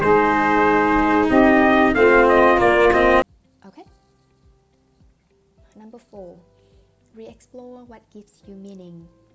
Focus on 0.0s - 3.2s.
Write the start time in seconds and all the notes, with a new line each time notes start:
0.00 G#3 D#4 G#4 C5
1.28 C4 G4 D#5
1.94 A3 C4 F4 F5
2.28 D#5
2.57 A#3 D5
2.92 C4 D#5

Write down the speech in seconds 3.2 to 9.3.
Okay? Number four, re explore what gives you meaning,